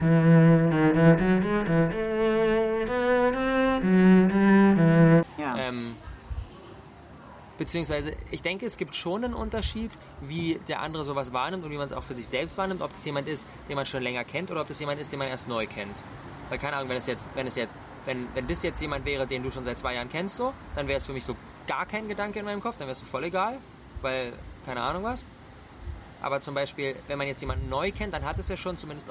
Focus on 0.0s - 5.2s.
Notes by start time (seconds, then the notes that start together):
0.00 E3
0.71 D#3
0.94 E3
1.19 F#3
1.42 G#3
1.66 E3
1.92 A3
2.87 B3
3.33 C4
3.82 F#3
4.30 G3
4.76 E3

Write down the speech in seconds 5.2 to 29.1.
Ja. Ähm, beziehungsweise, ich denke, es gibt schon einen Unterschied, wie der andere sowas wahrnimmt und wie man es auch für sich selbst wahrnimmt, ob das jemand ist, den man schon länger kennt oder ob das jemand ist, den man erst neu kennt. Weil keine Ahnung, wenn es jetzt, wenn es jetzt, wenn, wenn das jetzt jemand wäre, den du schon seit zwei Jahren kennst, so, dann wäre es für mich so gar kein Gedanke in meinem Kopf, dann wäre es so voll egal, weil, keine Ahnung was. Aber zum Beispiel, wenn man jetzt jemanden neu kennt, dann hat es ja schon zumindest